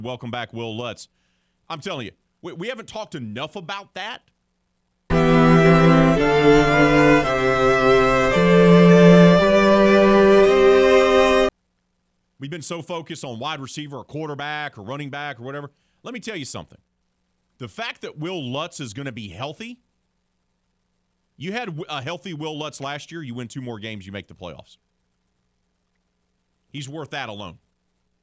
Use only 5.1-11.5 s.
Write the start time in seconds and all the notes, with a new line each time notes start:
5.10 E3 B3 G4 E5
5.63 C4
6.14 D3 D4 A4 F5
6.72 B4
7.23 C3 G4 C5 E5
8.31 F3 A4 D5
9.38 G3 G4 B4
10.44 C4 C5 D#5